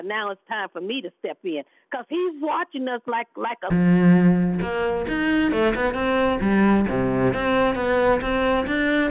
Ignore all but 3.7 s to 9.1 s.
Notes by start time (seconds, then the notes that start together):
3.70 F3
4.61 A#3
5.08 D#4
5.51 A3
5.75 B3
5.94 C4
6.40 G3
6.89 C3
7.33 C4
7.75 B3
8.21 C4
8.66 D4